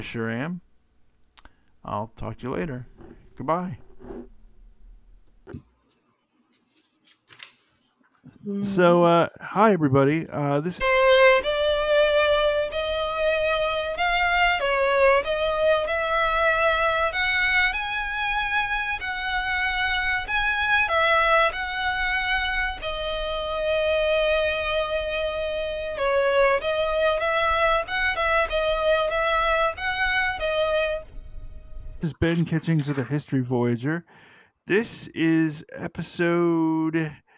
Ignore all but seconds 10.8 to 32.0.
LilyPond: \new Staff \with { instrumentName = "violin" } { \time 4/4 \tempo 4 = 95 c''4 d''2 dis''4~ | dis''4 f''4 cis''4 dis''4 | e''2 fis''4 gis''4~ | gis''4 fis''2 gis''4 |
e''4 fis''2 dis''4~ | dis''1 | cis''4 dis''4 e''4 fis''8 e''8 | dis''4 e''4 fis''4 dis''4 | }